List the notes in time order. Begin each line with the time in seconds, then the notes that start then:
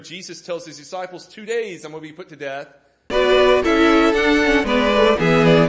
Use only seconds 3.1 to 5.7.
3.10 B3 F#4 B4 D5
3.62 C#4 E4 A4 E5
4.13 D4 F#5
4.44 C#4
4.63 G#3 B3 B4 D5
4.95 A3
5.17 E3 B3 G#4 E5
5.45 D5